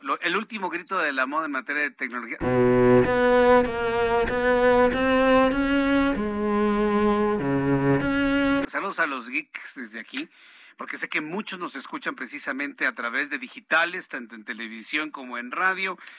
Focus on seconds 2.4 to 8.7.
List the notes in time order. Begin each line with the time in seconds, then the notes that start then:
2.42 B2
3.05 B3
3.65 A#3
4.28 B3
4.93 C4
5.51 C#4
6.15 G#3
7.39 C#3
8.01 C#4